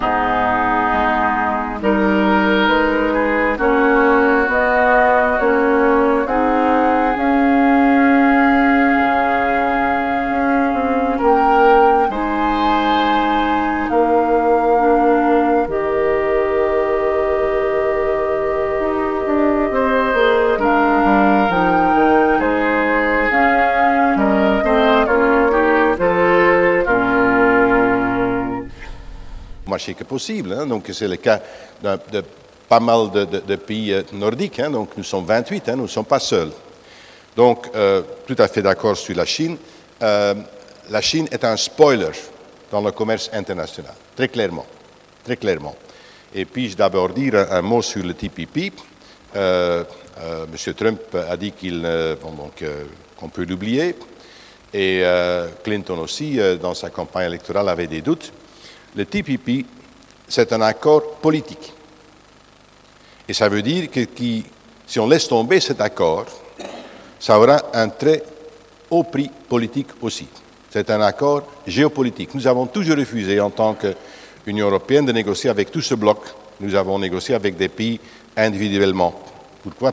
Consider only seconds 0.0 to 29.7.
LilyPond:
<<
  \new Staff \with { instrumentName = "flute" } { \time 4/4 \tempo 4 = 67 gis'2 ais'4 b'4 | cis''4 dis''4 cis''4 fis''4 | f''1~ | f''8 g''4 gis''2 f''8~ |
f''4. dis''2~ dis''8~ | dis''2. f''4 | g''4 c''4 f''4 dis''4 | cis''4 c''4 ais'2 | }
  \new Staff \with { instrumentName = "oboe" } { \time 4/4 dis'2 ais'4. gis'8 | fis'2. gis'4~ | gis'1~ | gis'8 ais'4 c''2 ais'8~ |
ais'1~ | ais'2 c''4 ais'4~ | ais'4 gis'2 ais'8 c''8 | f'8 g'8 a'4 f'2 | }
  \new Staff \with { instrumentName = "clarinet" } { \time 4/4 b2 dis'2 | cis'4 b4 cis'4 dis'4 | cis'1~ | cis'4. dis'2~ dis'8~ |
dis'8 d'4 g'2~ g'8~ | g'2~ g'8 gis'8 d'4 | dis'2 cis'4. c'8 | cis'8 dis'8 f'4 cis'2 | }
  \new Staff \with { instrumentName = "bassoon" } { \time 4/4 gis,4 gis4 g4 gis4 | ais4 b4 ais4 c'4 | cis'2 cis4. cis'8 | c'8 ais4 gis2 ais8~ |
ais4. dis2~ dis8~ | dis4 dis'8 d'8 c'8 ais8 gis8 g8 | f8 dis8 gis4 cis'4 g8 a8 | ais4 f4 ais,2 | }
>>